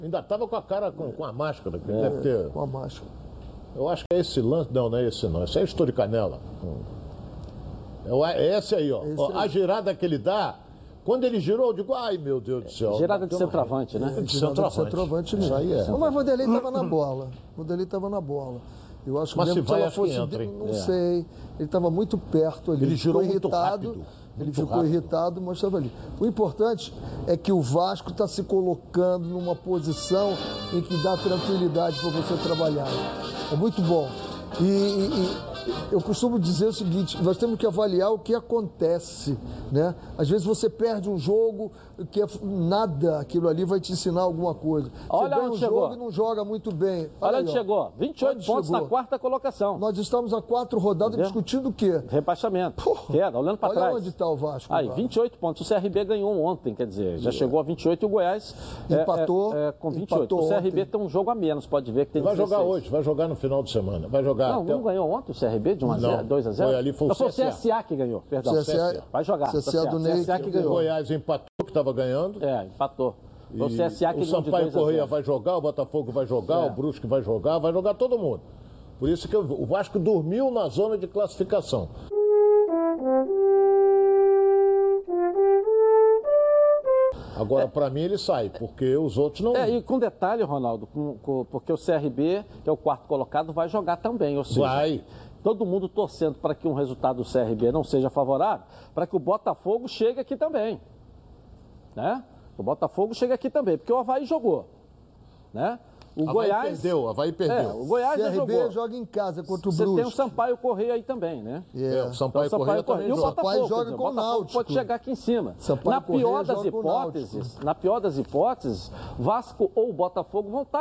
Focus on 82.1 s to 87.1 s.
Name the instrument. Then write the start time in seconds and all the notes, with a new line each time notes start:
horn
82.10 G#4
82.68 E4
82.98 C4
83.25 G4
85.07 F4
85.34 G4
85.63 A4
86.23 D5
86.84 C5